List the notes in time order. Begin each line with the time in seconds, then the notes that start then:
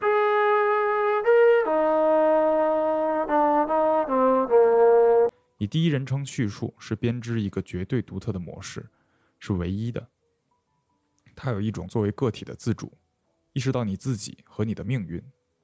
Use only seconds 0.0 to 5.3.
0.01 G#4
1.24 A#4
1.65 D#4
3.28 D4
3.67 D#4
4.07 C4
4.48 A#3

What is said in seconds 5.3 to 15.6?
以第一人称叙述是编织一个绝对独特的模式，是唯一的。它有一种作为个体的自主，意识到你自己和你的命运。